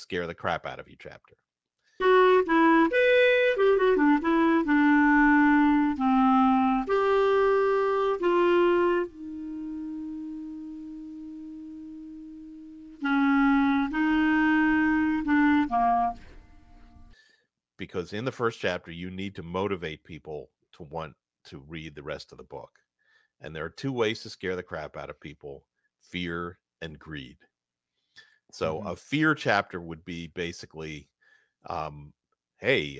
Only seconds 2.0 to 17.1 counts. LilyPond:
\new Staff \with { instrumentName = "clarinet" } { \time 4/4 \tempo 4 = 136 fis'4 e'4 b'4. g'8 | fis'8 d'8 e'4 d'2~ | d'4 c'2 g'4~ | g'2 f'2 |
dis'1~ | dis'1~ | dis'4 cis'2 dis'4~ | dis'2 d'4 ais4 | }